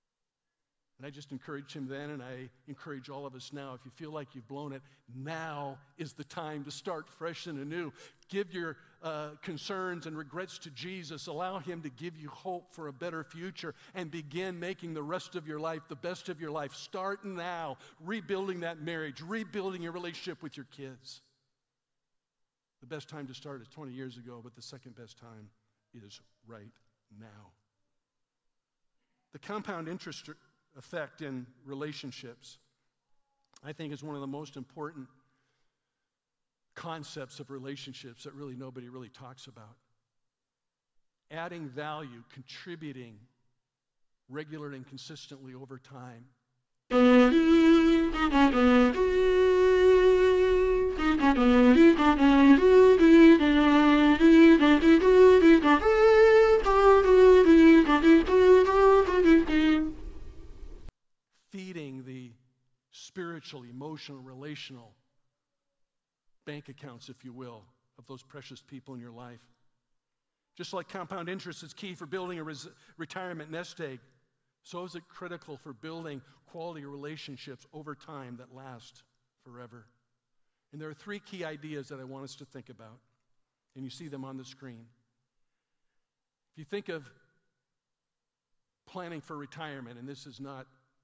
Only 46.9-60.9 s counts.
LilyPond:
\new Staff \with { instrumentName = "viola" } { \time 4/4 \tempo 4 = 148 b4 e'2 dis'8 cis'8 | b4 fis'2.~ | fis'2 dis'8 cis'8 b4 | e'8 d'8 cis'4 fis'4 e'4 |
d'2 e'4 d'8 e'8 | fis'4 e'8 d'8 a'2 | g'4 fis'4 e'4 d'8 e'8 | fis'4 g'4 fis'8 e'8 dis'4 | }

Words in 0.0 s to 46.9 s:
And I just encouraged him then, and I encourage all of us now. If you feel like you've blown it, now is the time to start fresh and anew. Give your uh, concerns and regrets to Jesus. Allow Him to give you hope for a better future and begin making the rest of your life the best of your life. Start now, rebuilding that marriage, rebuilding your relationship with your kids. The best time to start is 20 years ago, but the second best time is right now. The compound interest effect in relationships, I think is one of the most important concepts of relationships that really nobody really talks about. Adding value, contributing regularly and consistently over time,